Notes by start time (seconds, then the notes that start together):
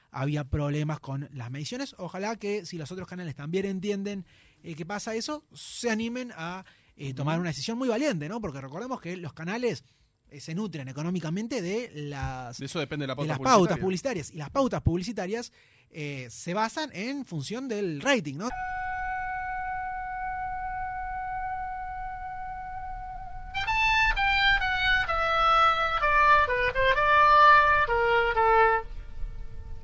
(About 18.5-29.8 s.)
18.50 F#5
23.54 G5
23.66 A5
24.16 G5
24.60 F#5
25.07 E5
26.01 D5
26.47 B4
26.74 C5
26.95 D5
27.87 A#4
28.35 A4